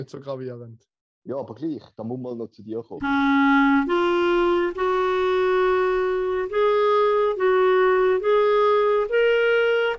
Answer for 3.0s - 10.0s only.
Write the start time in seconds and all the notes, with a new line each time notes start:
3.01 C#4
3.86 F4
4.75 F#4
6.49 G#4
7.36 F#4
8.20 G#4
9.09 A#4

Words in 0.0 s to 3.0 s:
nicht so gravierend. ja aber gleich, da muss man noch zu dir kommen.